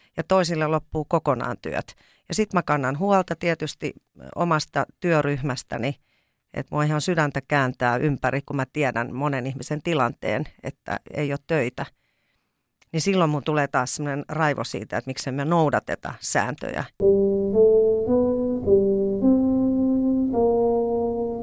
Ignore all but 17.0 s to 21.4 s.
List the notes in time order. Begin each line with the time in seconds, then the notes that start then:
17.00 G3
17.53 A3
18.07 B3
18.65 G3
19.21 C4
20.33 A#3